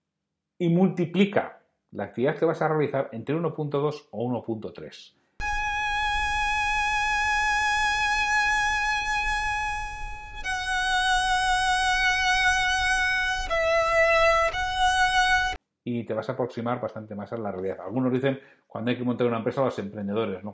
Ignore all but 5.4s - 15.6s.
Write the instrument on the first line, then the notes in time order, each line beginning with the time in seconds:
violin
5.40 G#5
10.43 F#5
13.49 E5
14.52 F#5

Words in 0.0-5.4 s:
y multiplica la actividad que vas a realizar entre 1.2 o 1.3